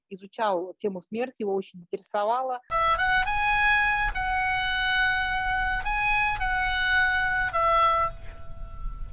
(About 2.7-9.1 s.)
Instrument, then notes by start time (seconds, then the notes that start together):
oboe
2.70 E5
2.97 F#5
3.25 G#5
4.14 F#5
5.84 G#5
6.39 F#5
7.52 E5